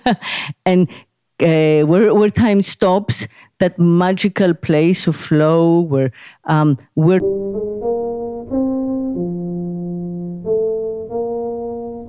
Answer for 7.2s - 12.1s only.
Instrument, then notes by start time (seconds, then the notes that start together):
tuba
7.20 G3
7.53 G#3
7.81 A#3
8.50 C4
9.14 F3
10.44 A3
11.09 A#3